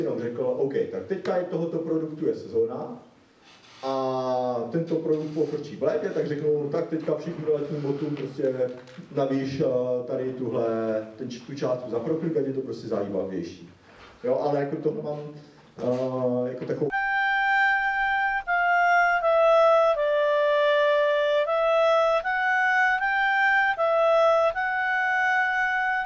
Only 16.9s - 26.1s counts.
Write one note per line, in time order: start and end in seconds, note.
16.90 18.42 G5
18.46 19.21 F5
19.21 19.95 E5
19.95 21.45 D5
21.45 22.21 E5
22.23 22.99 F#5
22.99 23.75 G5
23.76 24.52 E5
24.54 26.05 F#5